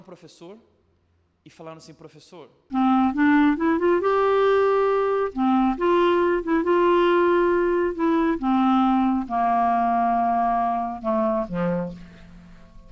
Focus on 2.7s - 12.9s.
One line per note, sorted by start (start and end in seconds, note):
2.70 3.13 C4
3.13 3.57 D4
3.57 3.78 E4
3.79 4.01 F4
4.01 5.32 G4
5.33 5.76 C4
5.77 6.43 F4
6.43 6.63 E4
6.63 7.94 F4
7.94 8.38 E4
8.39 9.26 C4
9.28 11.02 A#3
11.02 11.46 A3
11.48 11.92 F3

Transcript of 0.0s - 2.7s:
professor e falaram assim: professor,